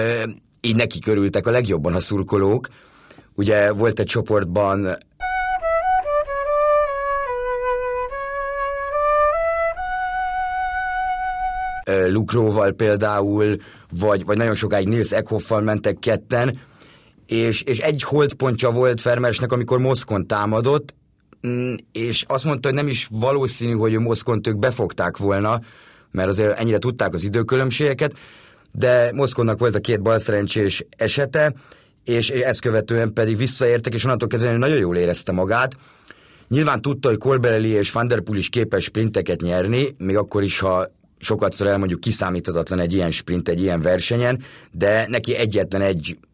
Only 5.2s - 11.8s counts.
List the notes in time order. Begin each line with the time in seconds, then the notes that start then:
5.20 F#5
5.61 E5
5.81 F#5
6.04 D5
6.26 C#5
6.45 D5
6.86 C#5
7.26 B4
8.09 C#5
8.91 D5
9.32 E5
9.75 F#5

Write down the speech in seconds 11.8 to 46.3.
Lukróval például, vagy, vagy nagyon sokáig Nils Eckhoffal mentek ketten, és, és egy holdpontja volt Fermersnek, amikor Moszkon támadott, mm, és azt mondta, hogy nem is valószínű, hogy ő Moszkont ők befogták volna, mert azért ennyire tudták az időkülönbségeket, de Moszkonnak volt a két balszerencsés esete, és ezt követően pedig visszaértek, és onnantól kezdve nagyon jól érezte magát. Nyilván tudta, hogy Colberelli és Van is képes sprinteket nyerni, még akkor is, ha sokat szor elmondjuk kiszámíthatatlan egy ilyen sprint, egy ilyen versenyen, de neki egyetlen egy